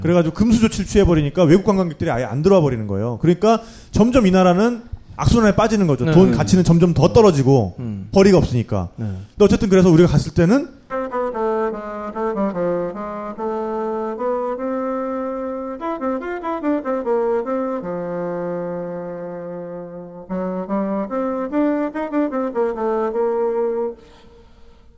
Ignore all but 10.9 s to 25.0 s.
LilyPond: \new Staff \with { instrumentName = "bassoon" } { \time 4/4 \tempo 4 = 147 c'8 b8 a4 gis4 a8 g8 | f4 gis4 a2 | b4 c'2. | e'8 c'8 f'8 e'8 d'8 c'8 ais4 |
c'4 f2.~ | f2. fis4 | g4 c'4 d'4 dis'8 d'8 | c'8 ais8 a4 ais2 | }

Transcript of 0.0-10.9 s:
그래가지고 금수 조치를 취해버리니까 외국 관광객들이 아예 안 들어와 버리는 거예요. 그러니까 점점 이 나라는 악순환에 빠지는 거죠. 네. 돈 가치는 점점 더 떨어지고 음. 벌이가 없으니까. 네. 근데 어쨌든 그래서 우리가 갔을 때는